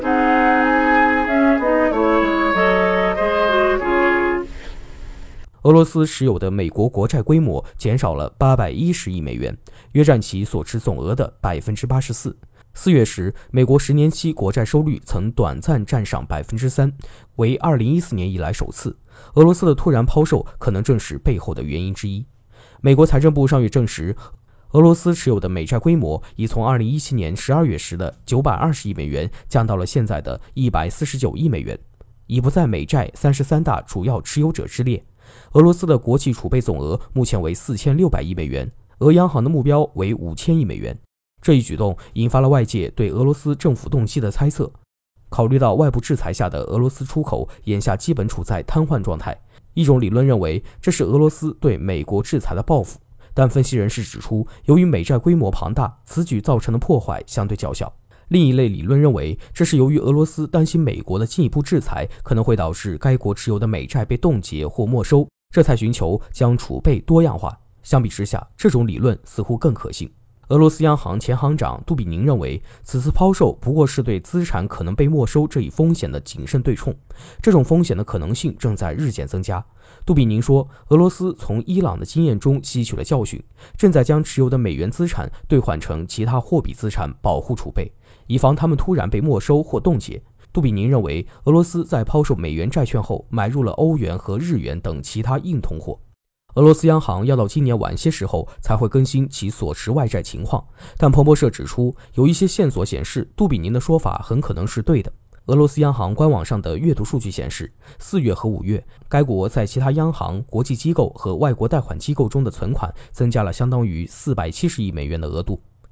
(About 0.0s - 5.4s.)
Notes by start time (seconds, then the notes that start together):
0.00 C4 D#4 G#4 F#5
0.62 G#5
1.26 C#4 E5
1.58 B3 D#4 D#5
1.90 A3 E4 C#5
2.21 G#3
2.54 F#3 A4 D#5
3.15 G#3 G#4 C5
3.48 F#4
3.76 C#3 F4 G#4 C#5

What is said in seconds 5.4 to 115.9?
俄罗斯持有的美国国债规模减少了八百一十亿美元，约占其所持总额的百分之八十四。四月时，美国十年期国债收率曾短暂站上百分之三，为二零一四年以来首次。俄罗斯的突然抛售可能正是背后的原因之一。美国财政部上月证实，俄罗斯持有的美债规模已从2017年12月时的920亿美元降到了现在的149亿美元，已不在美债三十三大主要持有者之列。俄罗斯的国际储备总额目前为4600亿美元，俄央行的目标为5000亿美元。这一举动引发了外界对俄罗斯政府动机的猜测。考虑到外部制裁下的俄罗斯出口眼下基本处在瘫痪状态，一种理论认为这是俄罗斯对美国制裁的报复。但分析人士指出，由于美债规模庞大，此举造成的破坏相对较小。另一类理论认为，这是由于俄罗斯担心美国的进一步制裁可能会导致该国持有的美债被冻结或没收，这才寻求将储备多样化。相比之下，这种理论似乎更可信。俄罗斯央行前行长杜比宁认为，此次抛售不过是对资产可能被没收这一风险的谨慎对冲，这种风险的可能性正在日渐增加。杜比宁说，俄罗斯从伊朗的经验中吸取了教训，正在将持有的美元资产兑换成其他货币资产保护储备，以防他们突然被没收或冻结。杜比宁认为，俄罗斯在抛售美元债券后，买入了欧元和日元等其他硬通货。俄罗斯央行要到今年晚些时候才会更新其所持外债情况，但彭博社指出，有一些线索显示杜比宁的说法很可能是对的。俄罗斯央行官网上的阅读数据显示，四月和五月，该国在其他央行、国际机构和外国贷款机构中的存款增加了相当于四百七十亿美元的额度。